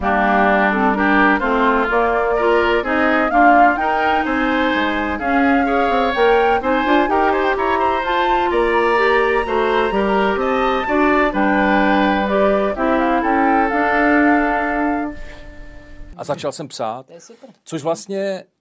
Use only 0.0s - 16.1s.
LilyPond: <<
  \new Staff \with { instrumentName = "flute" } { \time 4/4 \tempo 4 = 127 g'4. a'8 ais'4 c''4 | d''2 dis''4 f''4 | g''4 gis''2 f''4~ | f''4 g''4 gis''4 g''8 gis''16 g''16 |
ais''4 a''4 ais''2~ | ais''2 a''2 | g''2 d''4 e''8 f''8 | g''4 f''2. | }
  \new Staff \with { instrumentName = "oboe" } { \time 4/4 d'2 g'4 f'4~ | f'4 ais'4 gis'4 f'4 | ais'4 c''2 gis'4 | cis''2 c''4 ais'8 c''8 |
cis''8 c''4. d''2 | c''4 ais'4 dis''4 d''4 | b'2. g'4 | a'1 | }
  \new Staff \with { instrumentName = "clarinet" } { \time 4/4 ais4. c'8 d'4 c'4 | ais4 f'4 dis'4 ais4 | dis'2. cis'4 | gis'4 ais'4 dis'8 f'8 g'4~ |
g'4 f'2 g'4 | fis'4 g'2 fis'4 | d'2 g'4 e'4~ | e'4 d'2. | }
  \new Staff \with { instrumentName = "bassoon" } { \time 4/4 g2. a4 | ais2 c'4 d'4 | dis'4 c'4 gis4 cis'4~ | cis'8 c'8 ais4 c'8 d'8 dis'4 |
e'4 f'4 ais2 | a4 g4 c'4 d'4 | g2. c'4 | cis'4 d'2. | }
>>